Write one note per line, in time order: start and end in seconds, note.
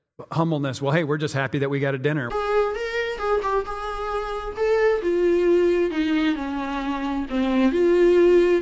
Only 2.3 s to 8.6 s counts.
2.30 2.75 G#4
2.75 3.18 A#4
3.18 3.41 G#4
3.42 3.65 G4
3.65 4.56 G#4
4.56 5.01 A4
5.01 5.90 F4
5.90 6.35 D#4
6.35 7.25 C#4
7.29 7.72 C4
7.72 8.61 F4